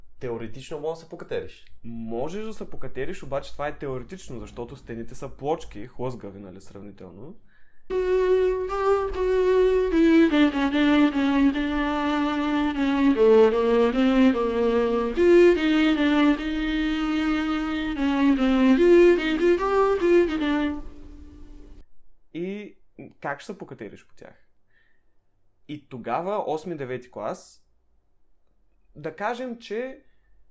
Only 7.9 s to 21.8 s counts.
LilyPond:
\new Staff \with { instrumentName = "viola" } { \time 4/4 \tempo 4 = 149 fis'2 g'4 fis'4~ | fis'4 e'4 d'8 cis'8 d'4 | cis'4 d'2. | cis'4 a4 ais4 c'4 |
ais2 f'4 dis'4 | d'4 dis'2.~ | dis'4 cis'4 c'4 f'4 | dis'8 f'8 g'4 f'8. dis'16 d'4 | }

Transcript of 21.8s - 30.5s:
И как ще се покатериш по тях? И тогава, 8-9 клас, да кажем, че